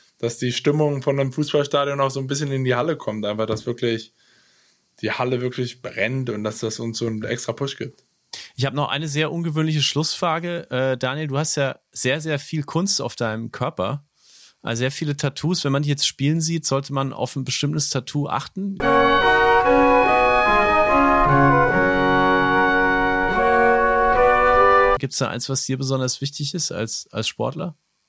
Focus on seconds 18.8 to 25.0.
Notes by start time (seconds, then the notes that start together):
18.80 A#3 C#4 C#5 F#5
19.20 D#4 F#4 A#4
19.63 C#4 B4 G#5
20.05 B3 D#5
20.45 G#3 F4
20.66 D#4
20.87 C#4 F4
21.25 C#3 C#5 F#5
21.49 B4
21.68 F#3 C#4 A#4
23.33 A#3 F#4 C#5
24.14 B3 B4 D5
24.56 G4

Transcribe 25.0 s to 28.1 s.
Gibt es da eins, was dir besonders wichtig ist als, als Sportler